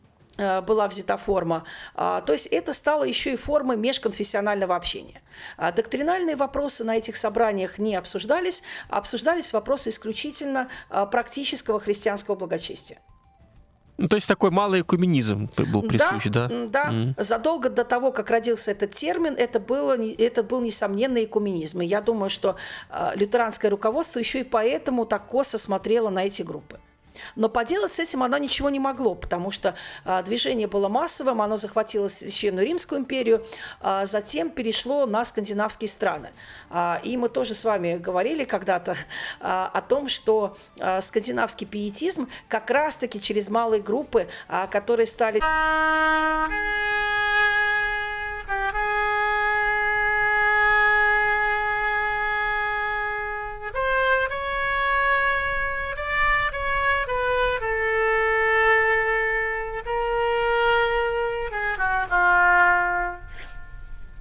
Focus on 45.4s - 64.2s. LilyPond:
\new Staff \with { instrumentName = "oboe" } { \time 4/4 \tempo 4 = 108 dis'2 gis'2~ | gis'4. g'8 gis'2~ | gis'1~ | gis'2. c''4 |
cis''2. d''4 | cis''4 b'4 a'2~ | a'2 ais'2~ | ais'4 gis'8 fis'8 f'2 | }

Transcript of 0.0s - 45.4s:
Э, была взята форма. А, то есть это стало еще и формой межконфессионального общения. А, доктринальные вопросы на этих собраниях не обсуждались, обсуждались вопросы исключительно практического христианского благочестия. Ну, то есть такой малый экуменизм был присущ, да? Да, да. Mm. задолго до того, как родился этот термин, это, было, это был несомненный экуменизм. И я думаю, что лютеранское руководство еще и поэтому так косо смотрело на эти группы. Но поделать с этим оно ничего не могло, потому что а, движение было массовым, оно захватило Священную Римскую империю, а, затем перешло на скандинавские страны. А, и мы тоже с вами говорили когда-то а, о том, что а, скандинавский пиетизм как раз-таки через малые группы, а, которые стали